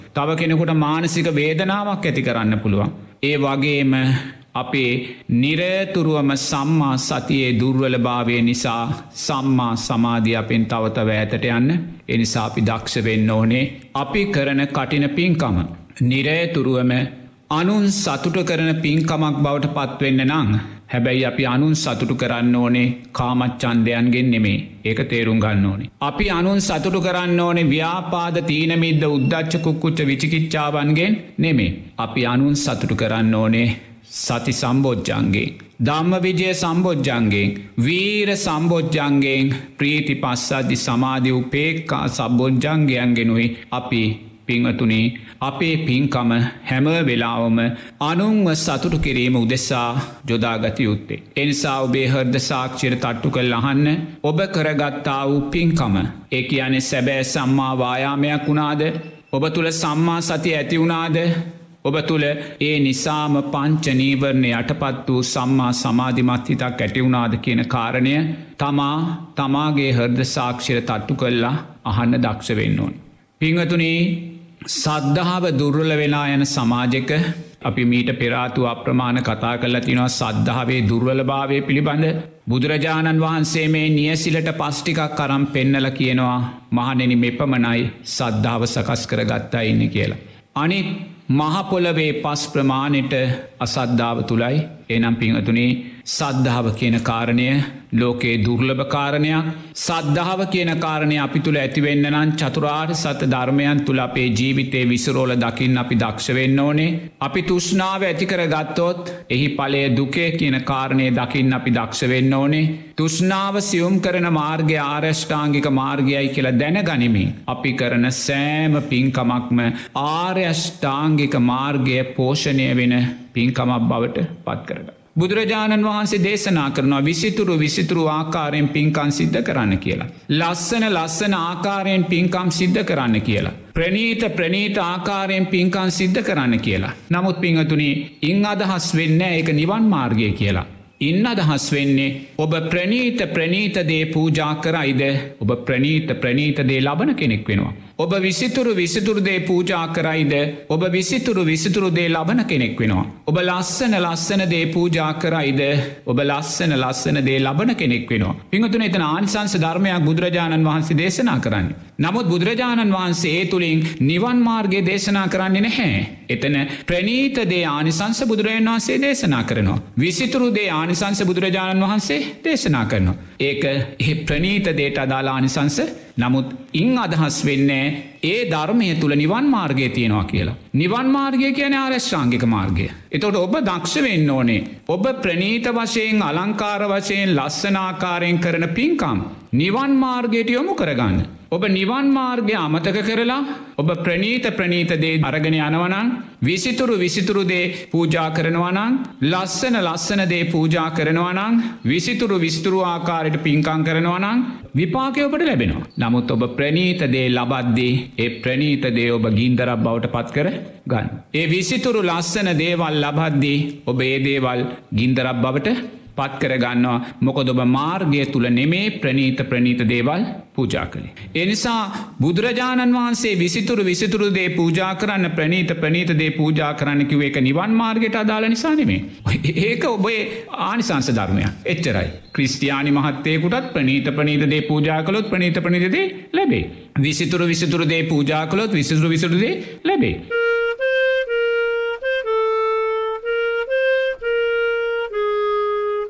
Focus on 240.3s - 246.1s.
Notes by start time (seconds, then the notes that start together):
240.30 A#4
240.79 C5
241.26 A#4
242.01 C5
242.24 A4
243.22 A#4
243.67 C5
244.21 A#4
245.10 G#4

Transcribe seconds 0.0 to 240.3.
තව කෙනෙකුට මානසික වේදනාවක් ඇති කරන්න පුළුවන්. ඒ වගේම අපේ නිරතුරුවම සම්මා සතියේ දුර්වල භාවය නිසා සම්මා සමාධිය අපෙන් තවතව ඇතට යන්න එනිසා අපි දක්ෂ වෙන්න ඕනේ අපි කරන කටින පින්කම. නිරේතුරුවම අනුන් සතුට කරන පින්කමක් බවට පත්වෙන්න නං හැබැයි අපි අනුන් සතුටු කරන්න ඕනේ කාමච්චන්දයන්ගෙන් නෙමේ ඒක තේරුම් ගන්න ඕනේ. අපි අනුන් සතුටු කරන්න ඕනේ ව්‍යාපාද තීනමිද්ද උද්දච්ච කුක්කුච්ච විචිකිච්චාවන්ගෙන් නෙමේ. අපි අනුන් සතුටු කරන්න ඕනේ සති සම්බෝජ්ජන්ගේ. ධම්ම විජය සම්බෝජ්ජන්ගෙන් වීර සම්බෝජ්ජන්ගෙන් ප්‍රීති පස්සද්ධි සමාධි උපේක්කා සබ්බෝජ්ජන්ගයන්ගෙනුයි අපි පිංවතුනේ අපේ පින්කම හැම වෙලාවම අනුන්ව සතුටු කිරීම උදෙසා ජොදාගති යුත්තේ. එනිසා ඔබේ හර්ද සාක්ෂිර තට්ටු කල් අහන්න ඔබ කරගත්තා වූ පින්කම. ඒ අනෙ සැබෑ සම්මා වායාමයක් වුණාද ඔබ තුළ සම්මා සති ඇති වුණාද ඔබ තුළ ඒ නිසාම පංචනීවරණය යටපත් වූ සම්මා සමාධිමත් හිතක් ඇටිවුණාද කියන කාරණය තමා තමාගේ හර්ද සාක්ෂිර තට්ටු කල්ලා අහන්න දක්ෂ වෙන්න ඕන්. පිංහතුනේ සද්ධාව දුර්වල වෙලා යන සමාජක අපි මීට පෙරාතු අප්‍රමාණ කතා කල තිනවා සද්ධාවේ දුර්වල භාවය පිළිබඳ බුදුරජාණන් වහන්සේ මේ නියසිලට පස්්ටිකක් කරම් පෙන්නල කියනවා මහනෙනි මෙපමණයි සද්ධාව සකස් කර ගත්තා ඉන්න කියලා. අනිත් මහපොලවේ පස් ප්‍රමාණයට අසද්ධාව තුළයි එනම් පිංහතුනේ සද්ධාව කියන කාරණය ලෝකයේ දුර්ලභ කාරණයක්. සද්ධාව කියන කාරණය අපි තුළ ඇතිවෙන්න නම් චතුරාර් සත ධර්මයන් තුළ අපේ ජීවිතේ විසරෝල දකිින් අපි දක්ෂවෙන්න ඕනේ. අපි තුෂ්නාව ඇතිකර ගත්තොත් එහි පලේ දුකේ කියන කාරණය දකිින් අපි දක්ෂවෙන්න ඕනේ. තුෂ්නාව සියුම් කරන මාර්ගය ආර්යෂ්ඨාංගික මාර්ගයයි කියලා දැන ගනිමින් අපි කරන සෑම පින්කමක්ම ආර්යෂ්ඨාංගික මාර්ගය පෝෂණය වෙන පින්කමක් බවට පත් කරග. බුදුරජාණන් වහන්සේ දේශනා කරනවා විසිතුරු විසිතුරු ආකාරයෙන් පින්කම් සිද්ධ කරන්න කියලා. ලස්සන ලස්සන ආකාරයෙන් පින්කම් සිද්ධ කරන්න කියලා. ප්‍රනීත ප්‍රනීත ආකාරයෙන් පින්කම් සිද්ධ කරන්න කියලා. නමුත් පිංහතුනේ ඉං අදහස් වෙන්න එක නිවන් මාර්ගය කියලා. ඉන්න අදහස් වෙන්නේ ඔබ ප්‍රනීත ප්‍රනීතදේ පූජා කරයිද ඔබ ප්‍රනීත ප්‍රනීතදේ ලබන කෙනෙක් වෙනවා. ඔබ විසිතුරු විසිතුරුදේ පූජා කරයිද ඔබ විසිතුරු විසිතුරුදේ ලබන කෙනෙක් වෙනවා. ඔබ ලස්සන ලස්සන දේ පූජා කරයිද ඔබ ලස්සන ලස්සන දේ ලබන කෙනෙක් වෙනවා. පිංහතුන එතන ආනිසංස ධර්මයක් බුදුරජාණන් වහන්සේ දේශනා කරන්න. නමුත් බුදුරජාණන් වහන්සේ ඒ තුළින් නිවන් මාර්ගය දේශනා කරන්නේ නැහැ. එතන ප්‍රනීතදේ ආනිසංස බුදුරජන් වහන්සේ දේශනා කරනවා. විසිතුරුදේ ආනිසංස බුදුරජාණන් වහන්සේ දේශනා කරනවා. ඒක එ ප්‍රනීත දේට අදාලා ආනිසංස නමුත් ඉං අදහස් වෙන්නේ ඒ ධර්මය තුළ නිවන් මාර්ගය තියෙනවා කියලා. නිවන් මාර්ගය කියන ආරශ්ාංගික මාර්ගය. එතොට ඔබ දක්ෂ වෙන්න ඕනේ. ඔබ ප්‍රනීත වශයෙන් අලංකාර වශයෙන් ලස්සනාකාරයෙන් කරන පින්කම්. නිවන් මාර්ගයට යොමු කරගන්න. ඔබ නිවන් මාර්ගය අමතක කරලා ඔබ ප්‍රනීත ප්‍රනීතදේ අරගෙන යනවනං විසිතුරු විසිතුරුදේ පූජා කරනවනං ලස්සන ලස්සනදේ පූජා කරනවනං විසිතුරු විස්තුරු ආකාරයට පින්කං කරනවනං විපාකය ඔබට ලැබෙනවා. නමුත් ඔබ ප්‍රනීතදේ ලබද්දී ඒ ප්‍රනීතදේ ඔබ ගින්දරක් බවට පත් කර ගන්න. ඒ විසිතුරු ලස්සන දේවල් ලබද්දී ඔබ ඒ දේවල් ගින්දරක් බවට පත් කරගන්නවා මොකද ඔබ මාර්ගය තුළ නෙමේ ප්‍රනීත ප්‍රනීත දේවල් පූජා කළේ. එනිසා බුදුරජාණන් වහන්සේ විසිතුරු විසිතුරු දේ පූජා කරන්න ප්‍රනීත ප්‍රනීත දේ පූජා කරන්න කිව එක නිවන් මාර්ගයට අදාළ නිසා නෙමේ. ඒක ඔබේ ආනිසංස ධර්මයක් එච්චරයි. ක්‍රස්ටයානි මහත්තයකුටත් ප්‍රනීත ප්‍රනීත දේ පූජා කළොත් ප්‍රනීත ප්‍රනිතදේ ලැබේ. විසිතුරු විසිතුරු දේ පූජා කළොත් විසිතුරු විසිතුරුදේ ලැබේ.